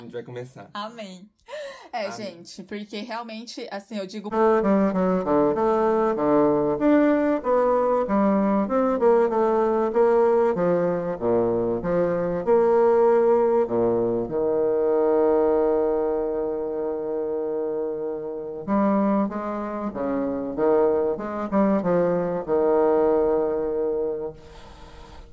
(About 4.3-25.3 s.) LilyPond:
\new Staff \with { instrumentName = "bassoon" } { \time 4/4 \tempo 4 = 96 a8 g8 fis8 d8 a4 d4 | d'4 b4 g4 c'8 ais8 | a4 ais4 f4 ais,4 | f4 ais2 ais,4 |
dis1~ | dis2. g4 | gis4 cis4 dis4 gis8 g8 | f4 dis2. | }